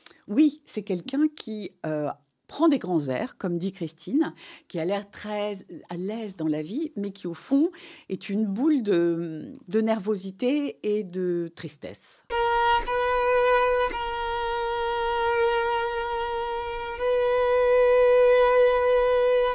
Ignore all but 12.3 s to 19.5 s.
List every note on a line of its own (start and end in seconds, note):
12.30 12.82 A#4
12.86 13.89 B4
13.92 16.98 A#4
16.98 19.55 B4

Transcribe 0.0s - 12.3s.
oui, c'est quelqu'un qui prend des grands airs, comme dit Christine, qui a l'air très à l'aise dans la vie, mais qui au fond est une boule de, nervosité et de tristesse.